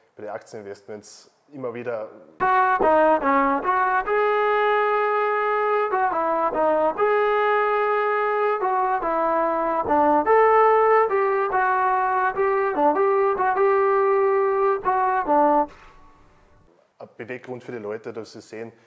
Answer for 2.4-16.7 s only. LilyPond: \new Staff \with { instrumentName = "trombone" } { \time 4/4 \tempo 4 = 145 fis'4 dis'4 cis'4 fis'4 | gis'1~ | gis'8 fis'8 e'4 dis'4 gis'4~ | gis'2. fis'4 |
e'2 d'4 a'4~ | a'4 g'4 fis'2 | g'4 d'8 g'4 fis'8 g'4~ | g'2 fis'4 d'4 | }